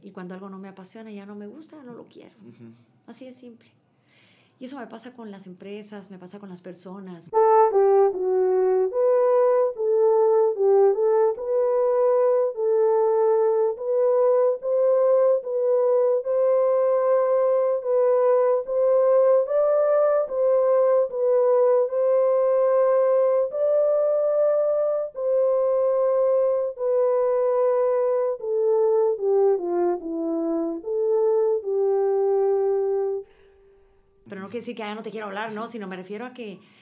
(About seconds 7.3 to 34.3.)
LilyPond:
\new Staff \with { instrumentName = "horn" } { \time 4/4 \tempo 4 = 74 a'8 g'8 fis'4 b'4 a'4 | g'8 a'8 b'4. a'4. | b'4 c''4 b'4 c''4~ | c''4 b'4 c''4 d''4 |
c''4 b'4 c''2 | d''2 c''2 | b'2 a'4 g'8 f'8 | e'4 a'4 g'2 | }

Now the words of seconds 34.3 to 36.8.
Pero no quiere decir que ya no te quiero hablar, no, sino me refiero a que...